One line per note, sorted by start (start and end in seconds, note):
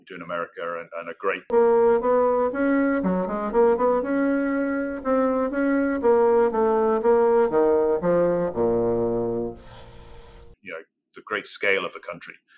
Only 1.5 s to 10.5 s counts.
1.50 2.00 A#3
2.00 2.50 B3
2.52 3.02 C#4
3.02 3.27 F#3
3.27 3.52 G#3
3.52 3.77 A#3
3.77 4.02 B3
4.02 5.02 C#4
5.03 5.50 C4
5.50 6.00 C#4
6.01 6.51 A#3
6.51 7.01 A3
7.02 7.50 A#3
7.50 8.00 D#3
8.01 8.51 F3
8.53 9.53 A#2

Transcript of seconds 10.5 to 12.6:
you know, the great scale of the country.